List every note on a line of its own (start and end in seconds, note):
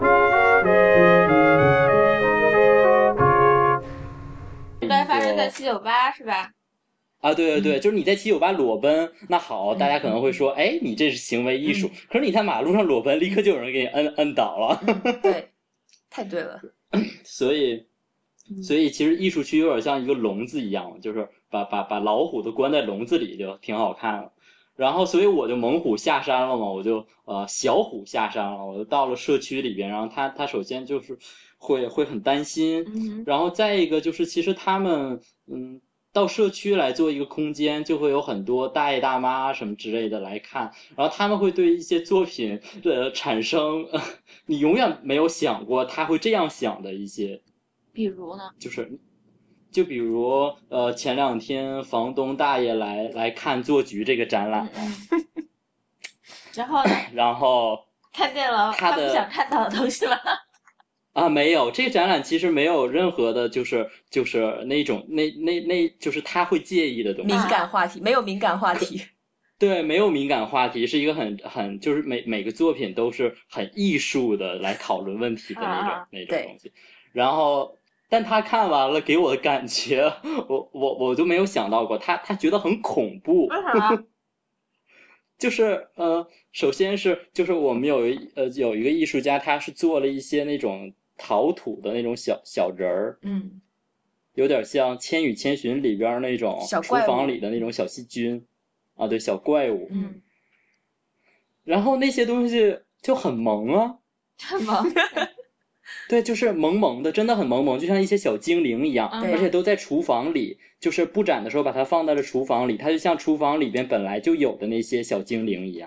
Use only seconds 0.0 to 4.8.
0.00 0.62 C#4
0.00 0.31 F4
0.00 0.32 G#4
0.00 0.64 F5
0.31 0.62 F#4
0.31 0.63 A#4
0.62 0.93 F#3
0.62 2.21 G#4
0.62 1.26 C5
0.62 1.27 D#5
0.94 1.26 F3
1.26 1.57 D#3
1.26 2.19 C#5
1.26 1.57 F5
1.57 1.91 C#3
1.57 1.87 F#5
1.87 3.17 G#3
1.87 3.14 D#5
2.19 2.52 D#4
2.19 2.35 C5
2.38 2.54 A#4
2.52 2.83 G#4
2.52 3.15 C5
2.83 3.14 F#4
3.15 3.82 C#3
3.15 3.81 F4
3.15 3.79 G#4
3.15 3.80 C#5